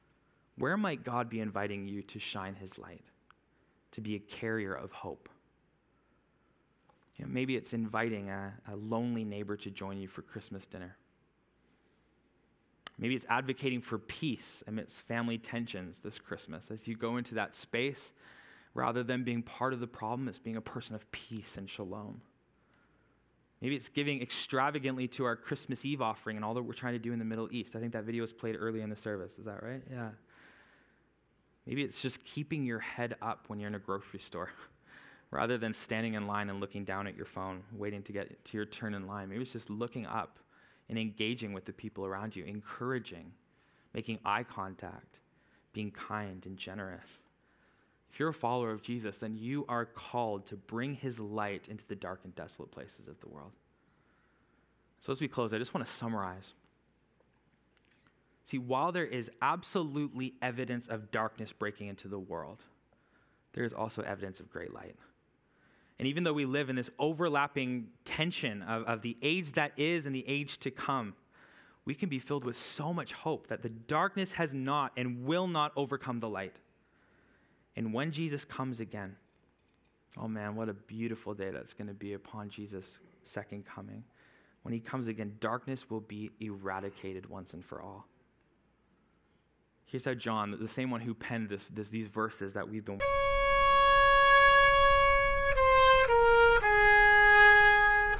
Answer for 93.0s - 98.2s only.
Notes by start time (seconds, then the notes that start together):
93.00 C#5
95.55 C5
96.08 A#4
96.61 G#4